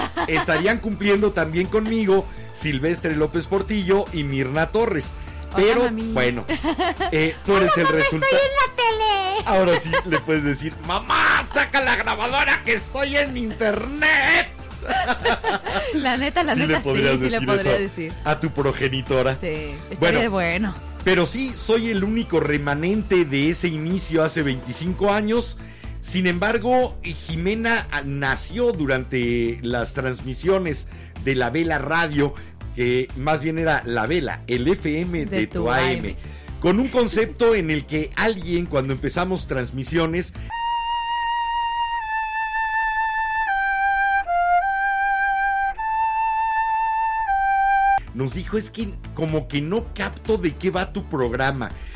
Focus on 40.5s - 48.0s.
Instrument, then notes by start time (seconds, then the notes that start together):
flute
40.50 A#5
42.00 A5
43.47 G5
44.25 F5
44.60 G5
45.77 A5
47.27 G5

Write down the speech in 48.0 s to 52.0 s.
nos dijo es que como que no capto de qué va tu programa.